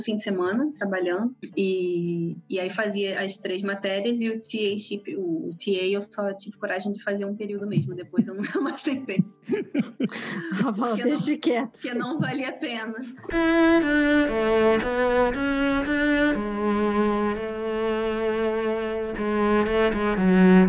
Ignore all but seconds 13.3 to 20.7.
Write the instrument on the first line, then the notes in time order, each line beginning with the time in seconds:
cello
13.31 E4
13.82 D4
14.28 A3
14.83 B3
15.34 C#4
15.85 D4
16.35 G#3
17.36 A3
19.17 G#3
19.67 A3
19.93 G#3
20.17 F#3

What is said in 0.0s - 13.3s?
fim de semana trabalhando e, e aí fazia as três matérias e o TA, chip, o TA eu só tive coragem de fazer um período mesmo, depois eu nunca mais tentei. Ah, deixa não, quieto. Porque não valia a pena.